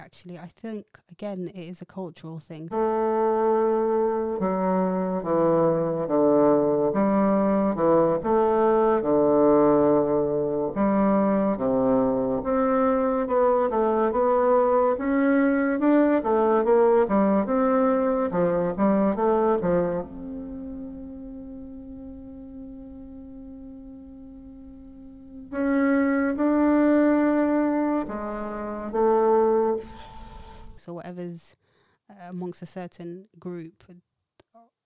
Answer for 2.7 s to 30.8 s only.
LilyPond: \new Staff \with { instrumentName = "bassoon" } { \time 4/4 \tempo 4 = 71 a2 fis4 e4 | d4 g4 e8 a4 d8~ | d4. g4 c4 c'8~ | c'8 b8 a8 b4 cis'4 d'8 |
a8 ais8 g8 c'4 f8 g8 a8 | f8 c'2.~ c'8~ | c'2. cis'4 | d'2 gis4 a4 | }